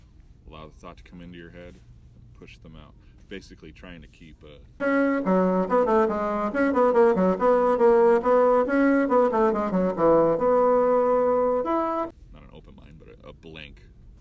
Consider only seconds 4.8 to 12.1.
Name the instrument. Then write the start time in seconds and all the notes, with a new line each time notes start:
bassoon
4.80 C#4
5.25 F#3
5.68 B3
5.85 A3
6.08 G#3
6.53 C#4
6.73 B3
6.93 A#3
7.15 F#3
7.38 B3
7.77 A#3
8.22 B3
8.66 C#4
9.08 B3
9.31 A3
9.52 G#3
9.71 F#3
9.96 E3
10.38 B3
11.64 E4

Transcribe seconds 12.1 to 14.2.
not an open mind, but a, a blank